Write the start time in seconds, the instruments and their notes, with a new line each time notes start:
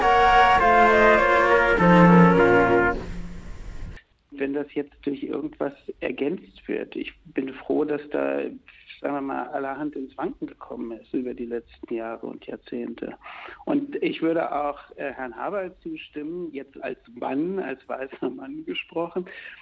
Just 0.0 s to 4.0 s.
0.00 cello A#3 A#4, trumpet C#5, flute F#5
0.58 cello A3 F4, trumpet C5, flute F5
0.89 flute D#5
1.17 cello A#3, flute C#5
1.49 trumpet A#4
1.78 cello F3 D#4, trumpet A4, flute C5
2.05 cello C#4, flute A#4
2.36 cello A#2, trumpet F4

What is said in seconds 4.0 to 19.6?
wenn das jetzt durch irgendwas ergänzt wird. Ich bin froh, dass da, sagen wir mal, allerhand ins Wanken gekommen ist über die letzten Jahre und Jahrzehnte. Und ich würde auch äh, Herrn Haber zustimmen, jetzt als Mann, als weißer Mann gesprochen,